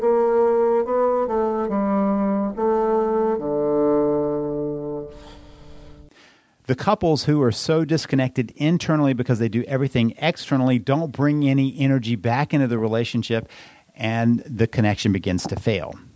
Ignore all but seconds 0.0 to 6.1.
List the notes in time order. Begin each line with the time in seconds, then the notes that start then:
0.00 A#3
0.85 B3
1.27 A3
1.68 G3
2.55 A3
3.38 D3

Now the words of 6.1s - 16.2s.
The couples who are so disconnected internally because they do everything externally don't bring any energy back into the relationship and the connection begins to fail.